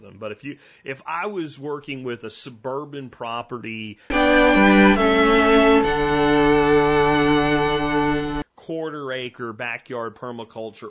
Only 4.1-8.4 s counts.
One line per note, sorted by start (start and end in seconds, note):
4.10 4.55 B3
4.10 4.97 D4
4.10 4.54 D5
4.10 4.95 G5
4.54 4.96 G3
4.54 4.97 B4
4.95 5.82 A3
4.95 5.84 C#4
4.95 8.42 A4
4.95 5.81 E5
5.83 8.42 D3
5.83 8.42 D4
5.83 8.42 F#5